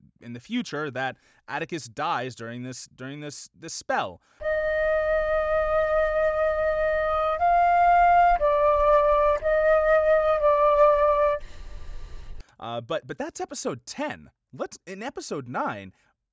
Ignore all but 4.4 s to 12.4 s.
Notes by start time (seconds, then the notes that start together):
4.40 D#5
7.39 F5
8.39 D5
9.40 D#5
10.40 D5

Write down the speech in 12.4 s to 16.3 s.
Uh, but but that's episode ten. Let's in episode nine.